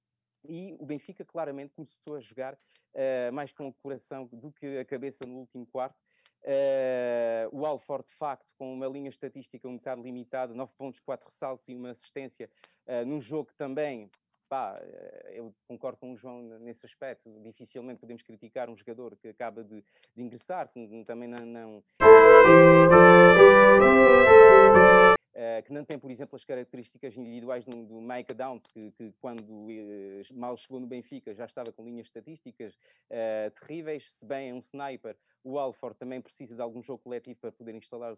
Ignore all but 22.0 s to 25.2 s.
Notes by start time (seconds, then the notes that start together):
22.00 A3 E4 A4 C5
22.23 B4
22.43 E3 G4 C5
22.90 F3 A4 D5
23.35 G3 G4 B4
23.79 C4 C5 E5
24.04 B3
24.26 A3 A4
24.49 G3
24.73 F#3 D5